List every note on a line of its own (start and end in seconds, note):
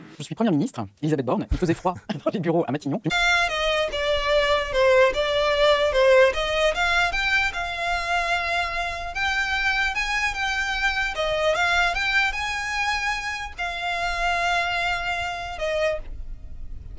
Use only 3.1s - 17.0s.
3.10 3.48 F5
3.48 3.89 D#5
3.91 4.72 D5
4.72 5.12 C5
5.14 5.92 D5
5.92 6.32 C5
6.33 6.74 D#5
6.74 7.12 F5
7.12 7.52 G5
7.53 9.14 F5
9.14 9.94 G5
9.94 10.33 G#5
10.33 11.14 G5
11.15 11.55 D#5
11.55 11.94 F5
11.94 12.32 G5
12.32 13.53 G#5
13.58 15.58 F5
15.58 15.98 D#5